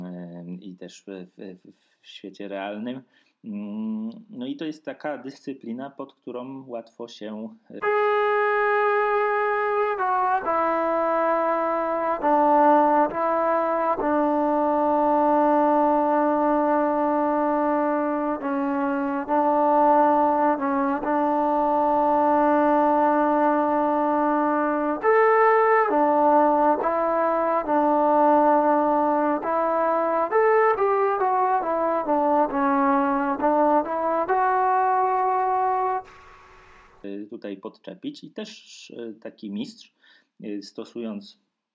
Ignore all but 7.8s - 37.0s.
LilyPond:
\new Staff \with { instrumentName = "trombone" } { \time 4/4 \tempo 4 = 68 gis'2~ gis'8 fis'8 e'4~ | e'4 d'4 e'4 d'4~ | d'1 | cis'4 d'4. cis'8 d'4~ |
d'2.~ d'8 a'8~ | a'8 d'4 e'4 d'4.~ | d'8 e'4 a'8 g'8 fis'8 e'8 d'8 | cis'4 d'8 e'8 fis'2 | }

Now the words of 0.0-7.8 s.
i też w, w, w świecie realnym. Mm, no i to jest taka dyscyplina, pod którą łatwo się